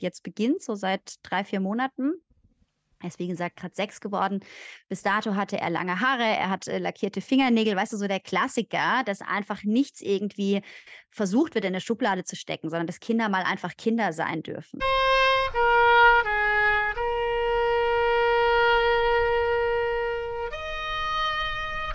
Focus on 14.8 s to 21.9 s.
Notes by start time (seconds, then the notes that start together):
14.80 C5
15.54 A#4
16.24 G#4
16.96 A#4
20.51 D#5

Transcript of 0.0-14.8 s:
jetzt beginnt, so seit drei, vier Monaten. Er ist, wie gesagt, gerade sechs geworden. Bis dato hatte er lange Haare, er hat äh, lackierte Fingernägel, weißt du, so der Klassiker, dass einfach nichts irgendwie versucht wird, in eine Schublade zu stecken, sondern dass Kinder mal einfach Kinder sein dürfen,